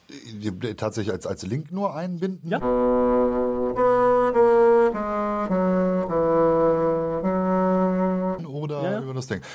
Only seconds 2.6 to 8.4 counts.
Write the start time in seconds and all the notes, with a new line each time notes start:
2.60 B2
3.75 B3
4.33 A#3
4.93 G#3
5.48 F#3
6.07 E3
7.22 F#3